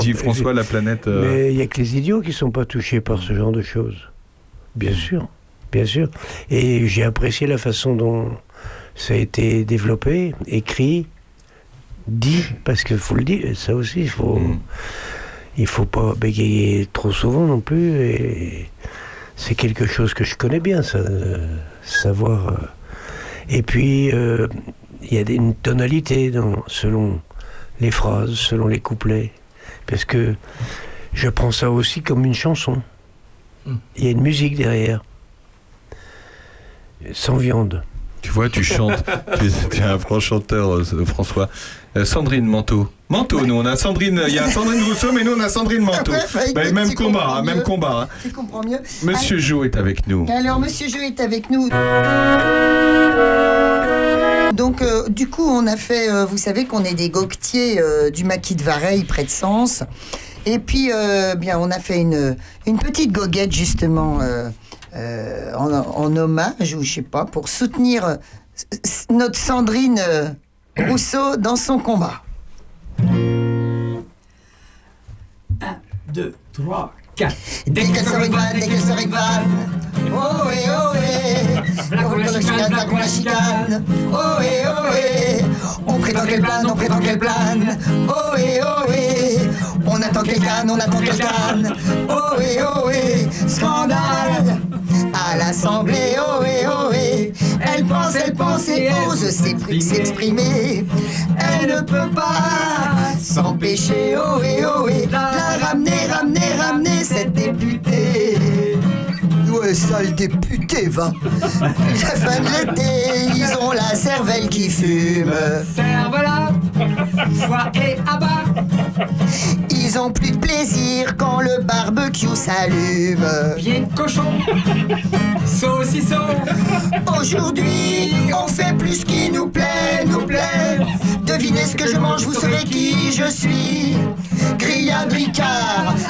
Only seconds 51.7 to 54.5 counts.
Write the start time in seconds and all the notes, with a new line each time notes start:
51.70 B2 B3 F#4 D#5
52.04 C#4
52.42 B3 D#4
53.12 A#3 C#4 E5
53.83 B3 D#4 D#5
54.19 E4 G#4